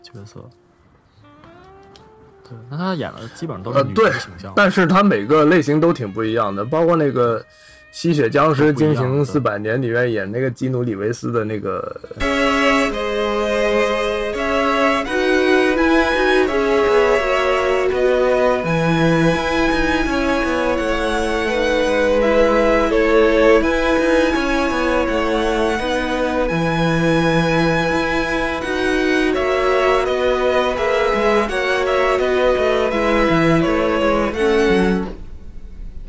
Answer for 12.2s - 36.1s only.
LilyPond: <<
  \new Staff \with { instrumentName = "violin" } { \time 4/4 \tempo 4 = 84 e''4 dis''2 e''4 | fis''4 gis''4 e''2 | dis''4 gis''2. | fis''2 e''4 cis''4 |
gis''2 fis''2 | gis''2. fis''4 | e''4 dis''4 e''4 fis''8 e''8 | dis''4 e''4 cis''4 fis''4 | }
  \new Staff \with { instrumentName = "violin" } { \time 4/4 cis''4 c''2 cis''4 | b'2 cis''2 | b'2. cis''4~ | cis''4 b'2 a'4 |
b'4 cis''2 b'4~ | b'1 | cis''4 b'2 cis''4 | b'2. a'4 | }
  \new Staff \with { instrumentName = "viola" } { \time 4/4 gis'1 | fis'4 e'8 fis'8 gis'4 fis'4~ | fis'4 e'2.~ | e'4 dis'4 e'2~ |
e'2. dis'4 | e'2. fis'4~ | fis'2 gis'4 fis'4~ | fis'4 e'2 cis'4 | }
  \new Staff \with { instrumentName = "cello" } { \time 4/4 cis'4 gis2 cis'4 | dis'4 e'8 dis'8 cis'8 b8 ais4 | b4 e4 e'8 dis'8 cis'8 b8 | a4. gis4. a4 |
e'8 dis'8 cis'8 b8 a4 b4 | e2 e'4 dis'4 | ais4 b4 ais8 gis8 ais4 | b8 a8 gis8 e8 a8 gis8 a8 fis8 | }
>>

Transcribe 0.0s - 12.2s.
角色。对，那她演的基本上都是女呃对的形象，但是她每个类型都挺不一样的，包括那个《吸血僵尸惊行四百年》里面演那个基努里维斯的那个